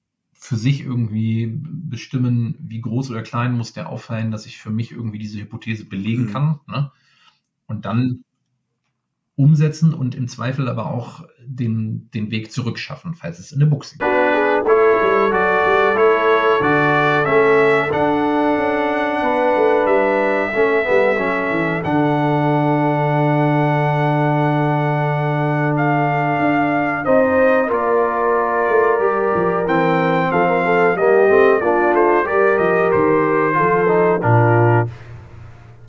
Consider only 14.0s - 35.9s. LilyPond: <<
  \new Staff \with { instrumentName = "trumpet" } { \time 4/4 \tempo 4 = 92 b'4 cis''4 d''4 cis''4 | d''4 e''4 fis''2~ | fis''4 e''2. | fis''1~ |
fis''2 f''2 | dis''4 d''2. | g''4 f''4 dis''4 d''8 c''8 | d''8 dis''8 c''2 ais'4 | }
  \new Staff \with { instrumentName = "horn" } { \time 4/4 fis'8 gis'8 a'2.~ | a'1 | b'2 a'2~ | a'1~ |
a'1 | c''4 ais'2.~ | ais'4 a'16 ais'16 a'8 g'4 f'4 | ais'2 a'4 f'4 | }
  \new Staff \with { instrumentName = "trombone" } { \time 4/4 d'4 e'4 fis'4 e'4 | fis'4 cis'4 d'2~ | d'2 cis'8 b8 cis'4 | d'1~ |
d'1 | dis'4 f'2 g'4 | c'2 ais8 c'8 d'4 | g'2 f'8 dis'8 d'4 | }
  \new Staff \with { instrumentName = "tuba" } { \time 4/4 b4 a8 g8 fis8 g8 a4 | d4 a4 d'4 cis'4 | b8 a8 g4 a8 g8 fis8 e8 | d1~ |
d2. d'4 | c'4 ais4. a8 g8 f8 | e4 f4 g8 a8 ais8 a8 | g8 f8 dis4 f4 ais,4 | }
>>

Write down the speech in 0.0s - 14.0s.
für sich irgendwie bestimmen, wie groß oder klein muss der auffallen, dass ich für mich irgendwie diese Hypothese belegen mhm. kann. Ne? Und dann umsetzen und im Zweifel aber auch den, den Weg zurückschaffen, falls es in eine Buchse